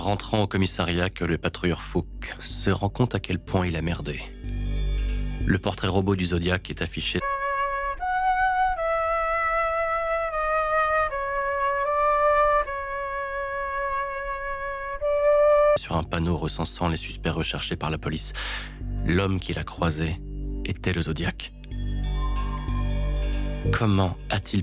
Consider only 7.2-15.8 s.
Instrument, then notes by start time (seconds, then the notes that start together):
flute
7.20 C#5
7.99 F#5
8.76 E5
10.31 D#5
11.10 C#5
11.85 D5
12.65 C#5
15.00 D5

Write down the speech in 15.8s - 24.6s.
sur un panneau recensant les suspects recherchés par la police. L'homme qu'il a croisé était le Zodiac. Comment a-t-il